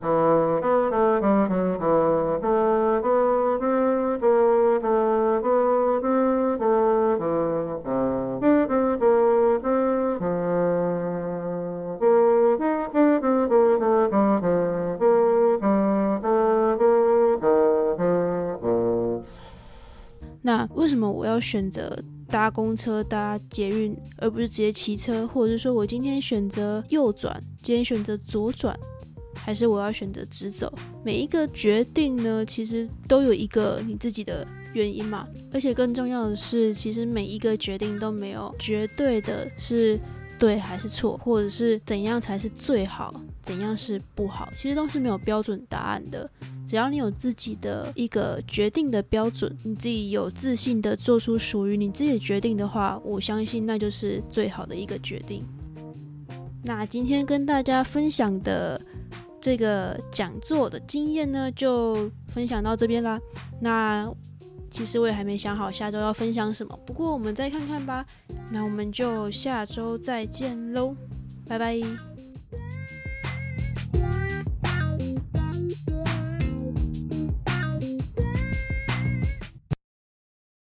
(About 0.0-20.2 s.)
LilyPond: \new Staff \with { instrumentName = "bassoon" } { \time 4/4 \tempo 4 = 100 e4 b8 a8 g8 fis8 e4 | a4 b4 c'4 ais4 | a4 b4 c'4 a4 | e4 c4 d'8 c'8 ais4 |
c'4 f2. | ais4 dis'8 d'8 c'8 ais8 a8 g8 | f4 ais4 g4 a4 | ais4 dis4 f4 ais,4 | }